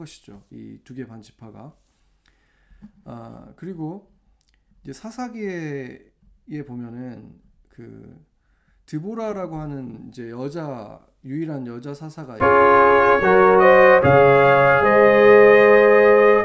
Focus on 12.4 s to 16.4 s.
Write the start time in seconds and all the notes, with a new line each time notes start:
12.40 C#4 F4 G#4 C#5
13.20 F#3 F#4 A#4
13.59 C5 D#5
14.01 C#3 G#4 C#5 F5
14.81 G#3 C5 D#5